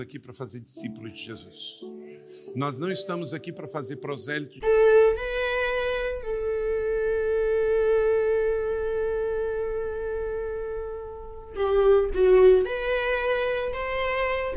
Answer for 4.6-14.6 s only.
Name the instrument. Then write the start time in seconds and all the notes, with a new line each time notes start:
viola
4.62 A4
5.16 B4
6.22 A4
11.55 G4
12.13 F#4
12.65 B4
13.73 C5